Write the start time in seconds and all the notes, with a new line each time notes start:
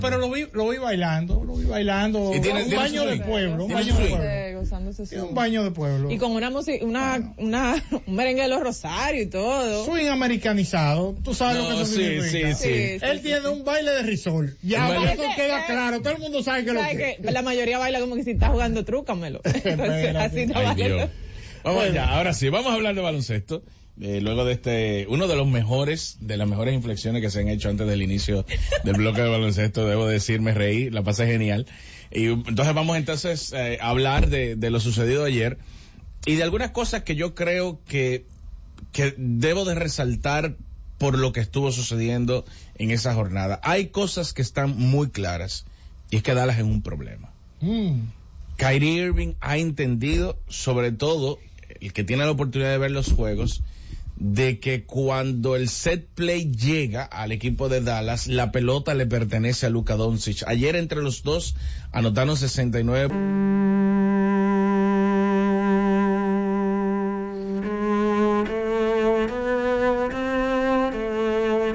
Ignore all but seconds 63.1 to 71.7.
63.10 G3
67.64 G#3
68.47 A3
69.29 B3
70.11 C4
70.92 A3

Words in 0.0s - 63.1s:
pero lo vi, lo vi bailando, lo vi bailando. Tiene- un tiene baño de pueblo, un baño de pueblo. Un baño de pueblo. Y con una música, una, una, un merengue de los Rosarios y todo. Swing americanizado, tú sabes No, lo que eso sí, significa. sí, sí. Él tiene un baile de risol. Ya, baile- eso queda claro, todo el mundo sabe que lo ¿Sabes que que La mayoría baila como que si está jugando trúcamelo. Así está Ay. Vamos Bueno. allá, ahora sí, vamos a hablar de baloncesto. Eh, luego de este, uno de los mejores, de las mejores inflexiones que se han hecho antes del inicio del bloque de baloncesto, debo decir, me reí, la pasé genial. Y entonces vamos entonces eh, a hablar de, de lo sucedido ayer y de algunas cosas que yo creo que, que debo de resaltar por lo que estuvo sucediendo en esa jornada. Hay cosas que están muy claras y es que Dallas es un problema. Mm. Kyrie Irving ha entendido, sobre todo el que tiene la oportunidad de ver los juegos, de que cuando el set play llega al equipo de Dallas, la pelota le pertenece a Luka Doncic. Ayer entre los dos anotaron 69